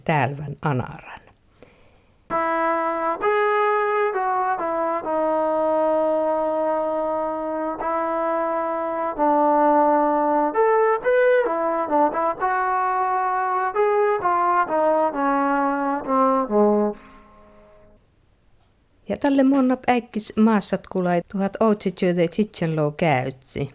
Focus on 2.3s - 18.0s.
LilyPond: \new Staff \with { instrumentName = "trombone" } { \time 4/4 \tempo 4 = 131 e'2 gis'2 | fis'4 e'4 dis'2~ | dis'1 | e'2. d'4~ |
d'2 a'4 b'4 | e'4 d'8 e'8 fis'2~ | fis'4 gis'4 f'4 dis'4 | cis'2 c'4 gis4 | }